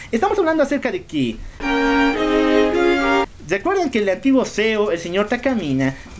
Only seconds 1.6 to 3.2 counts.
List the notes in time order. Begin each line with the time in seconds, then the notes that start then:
1.60 A#3 C#4 A#4 G5
2.13 C4 D#4 G#4 D#5
2.71 C#4 F4 F5
3.00 G4 A#4